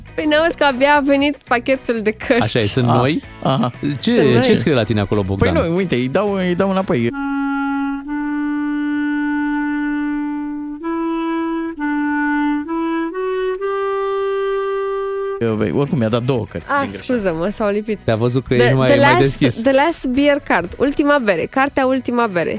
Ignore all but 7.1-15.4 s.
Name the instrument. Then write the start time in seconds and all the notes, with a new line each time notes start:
clarinet
7.10 C#4
8.04 D4
10.80 E4
11.77 D4
12.65 E4
13.10 F#4
13.57 G4